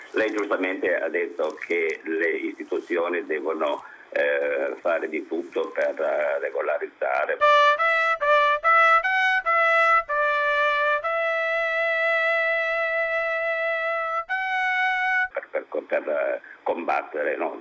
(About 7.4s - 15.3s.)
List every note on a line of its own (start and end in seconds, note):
7.40 7.78 D5
7.78 8.18 E5
8.21 8.61 D5
8.63 9.02 E5
9.02 9.43 F#5
9.45 10.05 E5
10.08 11.02 D5
11.02 14.27 E5
14.28 15.29 F#5